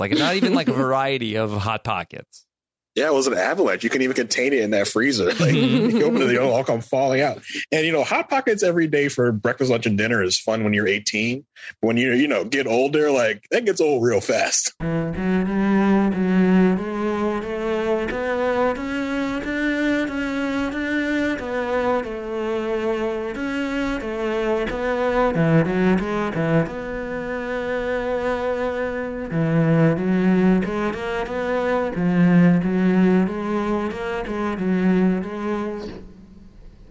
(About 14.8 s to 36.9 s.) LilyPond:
\new Staff \with { instrumentName = "cello" } { \time 4/4 \tempo 4 = 91 e8 fis8 g4 fis4 gis4 | a4 b4 cis'4 d'4 | cis'4 d'4 b4 a4~ | a4 cis'4 a4 b4 |
e8 fis8 gis8 e8 b2~ | b2 e4 fis4 | gis8 ais8 b4 f4 fis4 | gis4 ais8 gis8 fis4 gis4 | }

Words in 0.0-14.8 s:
Like not even like a variety of hot pockets. Yeah, it was an avalanche. You couldn't even contain it in that freezer. Like you open it, they all come falling out. And you know, hot pockets every day for breakfast, lunch, and dinner is fun when you're 18. But when you you know get older, like that gets old real fast.